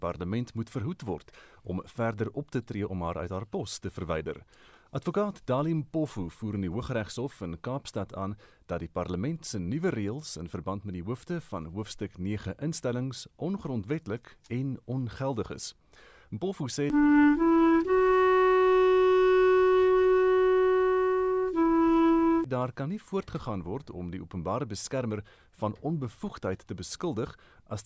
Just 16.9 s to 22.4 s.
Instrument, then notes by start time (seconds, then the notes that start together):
clarinet
16.90 D4
17.36 E4
17.84 F#4
21.52 E4